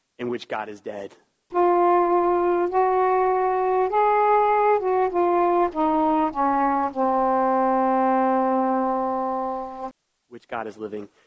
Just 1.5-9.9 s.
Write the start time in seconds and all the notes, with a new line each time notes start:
1.52 F4
2.69 F#4
3.89 G#4
4.79 F#4
5.09 F4
5.72 D#4
6.31 C#4
6.91 C4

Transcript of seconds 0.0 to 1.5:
and which God is dead.